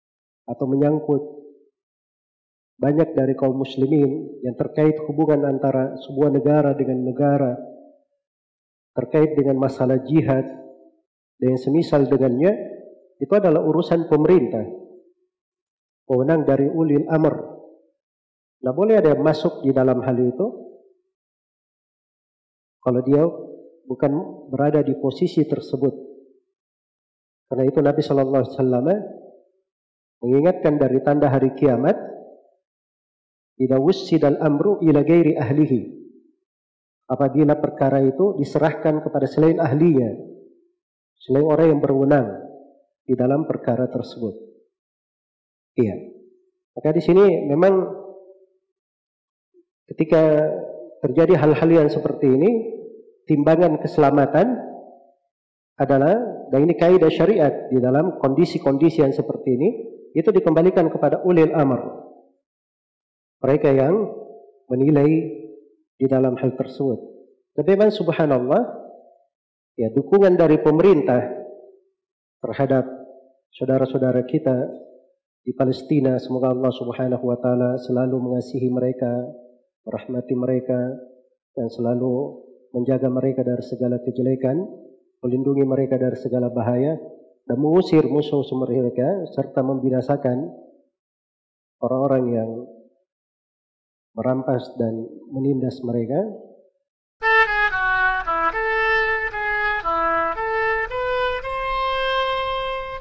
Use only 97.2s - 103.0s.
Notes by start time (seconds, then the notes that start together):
97.22 A4
97.46 G#4
97.70 F#4
98.26 E4
98.52 A4
99.32 G#4
99.83 E4
100.35 A4
100.90 B4
101.42 C5